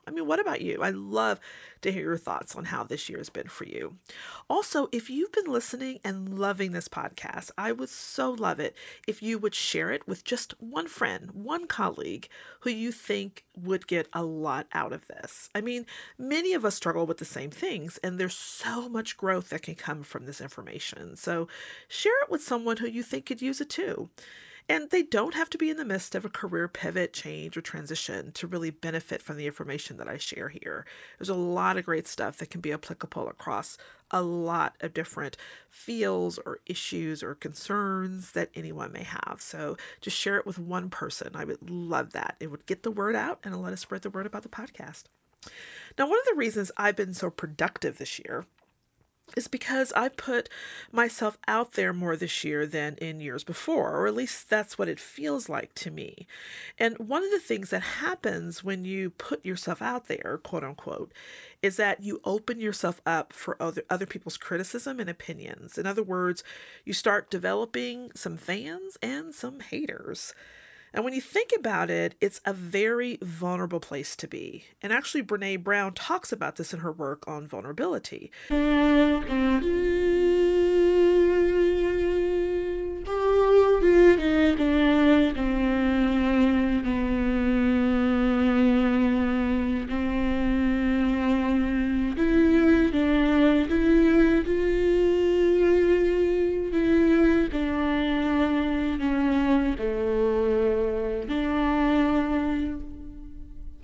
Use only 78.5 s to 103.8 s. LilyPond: \new Staff \with { instrumentName = "viola" } { \time 4/4 \tempo 4 = 79 d'4 c'8 f'2~ f'8~ | f'2 g'4 f'8 dis'8 | d'4 c'2 b4~ | b2. c'4~ |
c'2 e'4 d'4 | e'4 f'2. | e'4 d'2 cis'4 | a2 d'2 | }